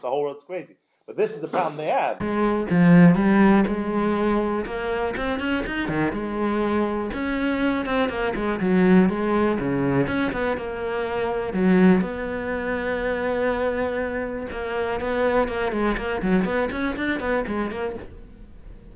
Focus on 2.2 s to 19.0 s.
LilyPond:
\new Staff \with { instrumentName = "cello" } { \time 4/4 \tempo 4 = 122 gis4 f4 g4 gis4~ | gis4 ais4 c'8 cis'8 dis'8 dis8 | gis2 cis'4. c'8 | ais8 gis8 fis4 gis4 cis4 |
cis'8 b8 ais2 fis4 | b1~ | b4 ais4 b4 ais8 gis8 | ais8 fis8 b8 cis'8 d'8 b8 gis8 ais8 | }